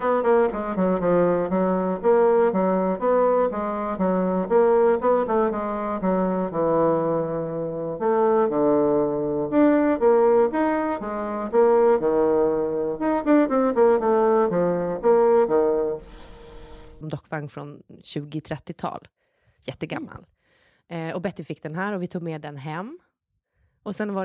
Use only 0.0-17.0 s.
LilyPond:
\new Staff \with { instrumentName = "bassoon" } { \time 4/4 \tempo 4 = 120 b8 ais8 gis8 fis8 f4 fis4 | ais4 fis4 b4 gis4 | fis4 ais4 b8 a8 gis4 | fis4 e2. |
a4 d2 d'4 | ais4 dis'4 gis4 ais4 | dis2 dis'8 d'8 c'8 ais8 | a4 f4 ais4 dis4 | }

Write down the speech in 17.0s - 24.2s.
om dockvagn från 20-30-tal. Jättegammal. Eh, och Betty fick den här och vi tog med den hem. Och sen var